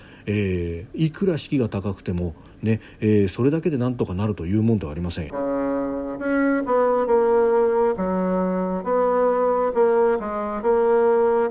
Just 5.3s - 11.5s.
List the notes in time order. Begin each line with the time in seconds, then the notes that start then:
5.30 C#3
6.19 C#4
6.65 B3
7.06 A#3
7.97 F#3
8.83 B3
9.74 A#3
10.19 G#3
10.62 A#3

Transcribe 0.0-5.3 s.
えー、いくら士気が高くてもね、えー、それだけでなんとかなるというもんではありません。